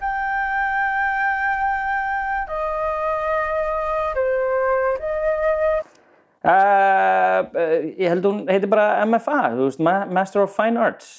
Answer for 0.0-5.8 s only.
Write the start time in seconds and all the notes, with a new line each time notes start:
0.00 G5
2.47 D#5
4.14 C5
4.98 D#5